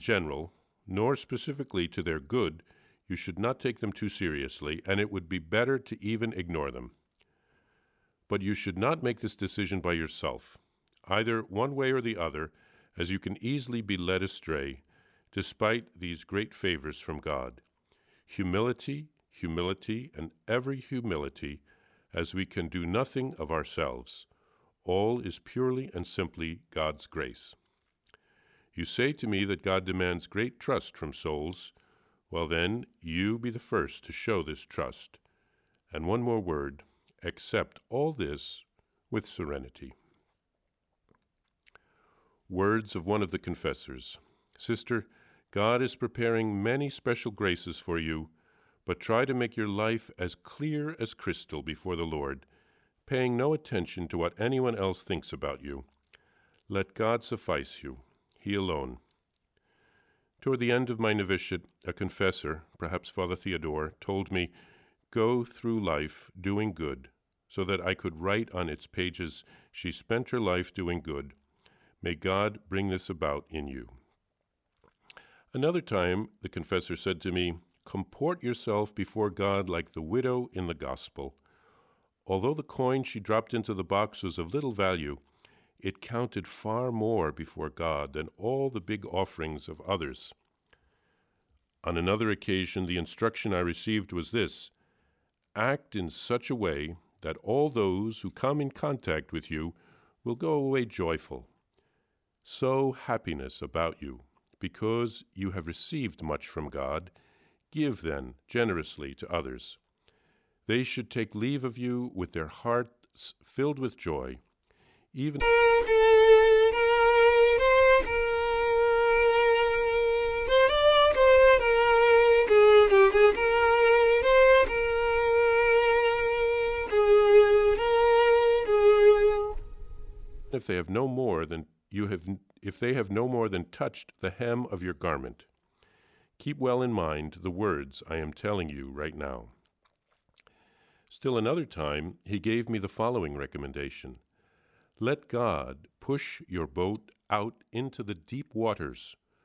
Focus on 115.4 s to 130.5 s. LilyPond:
\new Staff \with { instrumentName = "violin" } { \time 4/4 \tempo 4 = 136 ais'4 a'2 ais'4~ | ais'4 c''4 ais'2~ | ais'2.~ ais'8 c''8 | d''4 c''4 ais'2 |
gis'4 g'8 gis'8 ais'2 | c''4 ais'2.~ | ais'2 gis'2 | ais'2 gis'2 | }